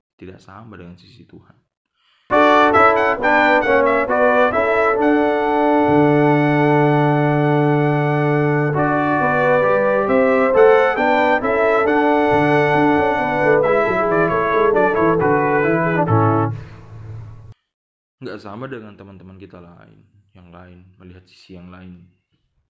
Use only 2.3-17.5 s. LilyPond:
<<
  \new Staff \with { instrumentName = "trumpet" } { \time 4/4 \tempo 4 = 135 d''4 e''8 fis''8 g''4 fis''8 e''8 | d''4 e''4 fis''2~ | fis''1~ | fis''2~ fis''8 d''4.~ |
d''4. e''4 fis''4 g''8~ | g''8 e''4 fis''2~ fis''8~ | fis''4. e''4 d''8 cis''4 | d''8 cis''8 b'2 a'4 | }
  \new Staff \with { instrumentName = "horn" } { \time 4/4 a'2 b'4 cis''4 | b'4 a'2.~ | a'1~ | a'2.~ a'8 b'8~ |
b'4. c''2 b'8~ | b'8 a'2.~ a'8~ | a'8 b'4. a'16 gis'8. a'4~ | a'2~ a'8 gis'8 e'4 | }
  \new Staff \with { instrumentName = "trombone" } { \time 4/4 fis'4 e'4 d'4 cis'4 | fis'4 e'4 d'2~ | d'1~ | d'2~ d'8 fis'4.~ |
fis'8 g'2 a'4 d'8~ | d'8 e'4 d'2~ d'8~ | d'4. e'2~ e'8 | d'8 e'8 fis'4 e'8. d'16 cis'4 | }
  \new Staff \with { instrumentName = "tuba" } { \time 4/4 d'4 cis'4 b4 ais4 | b4 cis'4 d'2 | d1~ | d2~ d8 d'4 b8~ |
b8 g4 c'4 a4 b8~ | b8 cis'4 d'4 d4 d'8 | cis'8 b8 a8 gis8 fis8 e8 a8 gis8 | fis8 e8 d4 e4 a,4 | }
>>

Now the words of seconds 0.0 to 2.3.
tidak sama dengan sisi Tuhan